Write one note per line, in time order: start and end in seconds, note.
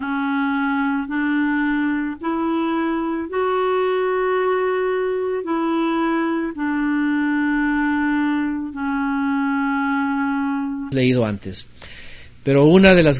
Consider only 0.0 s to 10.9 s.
0.00 1.07 C#4
1.07 2.16 D4
2.21 3.29 E4
3.29 5.43 F#4
5.43 6.52 E4
6.55 8.73 D4
8.73 10.91 C#4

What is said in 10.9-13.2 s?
leído antes, pero una de las